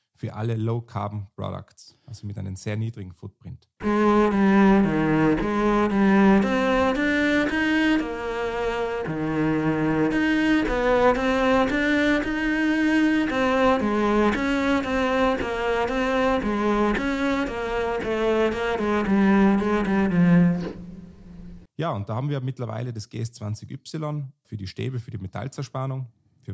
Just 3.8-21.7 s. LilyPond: \new Staff \with { instrumentName = "cello" } { \time 4/4 \tempo 4 = 114 gis4 g4 dis4 gis4 | g4 c'4 d'4 dis'4 | ais2 dis2 | dis'4 b4 c'4 d'4 |
dis'2 c'4 gis4 | cis'4 c'4 ais4 c'4 | gis4 cis'4 ais4 a4 | ais8 gis8 g4 gis8 g8 f4 | }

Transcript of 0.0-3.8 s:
für alle Low-Carbon Products, also mit einem sehr niedrigen Footprint.